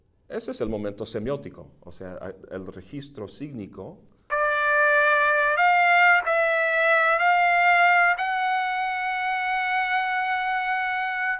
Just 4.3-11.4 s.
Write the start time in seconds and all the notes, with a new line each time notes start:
4.30 D5
5.56 F5
6.25 E5
7.18 F5
8.17 F#5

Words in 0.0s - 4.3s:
ese es el momento semiótico, o sea, el registro sígnico